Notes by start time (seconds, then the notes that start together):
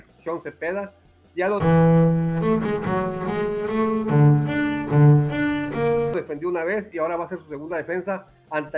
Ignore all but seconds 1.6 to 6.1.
1.60 E3
2.41 A3
2.63 G#3
2.85 F#3
3.27 G#3
3.68 A3
4.09 D3
4.47 D4
4.90 D3
5.30 D4
5.73 A#3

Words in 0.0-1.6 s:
el Sean Cepeda. Ya lo